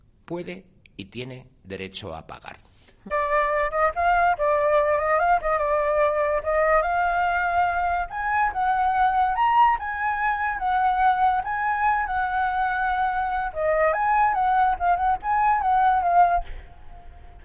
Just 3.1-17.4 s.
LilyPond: \new Staff \with { instrumentName = "flute" } { \time 4/4 \tempo 4 = 144 d''4. dis''8 f''4 d''4~ | d''8 dis''8 f''8 dis''8 d''2 | dis''4 f''2. | gis''4 fis''2 ais''4 |
gis''2 fis''2 | gis''4. fis''2~ fis''8~ | fis''4 dis''4 gis''4 fis''4 | f''8 fis''8 gis''4 fis''4 f''4 | }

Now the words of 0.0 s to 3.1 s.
puede y tiene derecho a pagar.